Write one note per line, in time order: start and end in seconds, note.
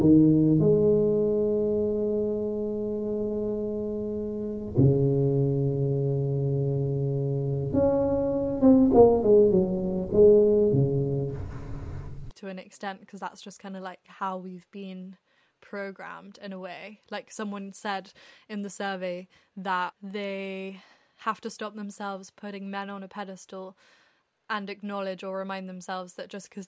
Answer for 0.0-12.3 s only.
0.00 0.59 D#3
0.59 4.75 G#3
4.77 7.73 C#3
7.73 8.61 C#4
8.61 8.90 C4
8.93 9.23 A#3
9.23 9.50 G#3
9.50 10.10 F#3
10.12 10.72 G#3
10.72 11.31 C#3